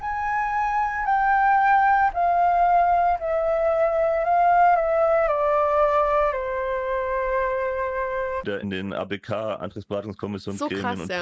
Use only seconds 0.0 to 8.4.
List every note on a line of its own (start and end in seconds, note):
0.00 1.05 G#5
1.05 2.10 G5
2.13 3.18 F5
3.19 4.24 E5
4.24 4.75 F5
4.75 5.27 E5
5.27 6.33 D5
6.33 8.43 C5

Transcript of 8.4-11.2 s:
da in den ABK, Antragsberatungskommissionsgremien so und ja.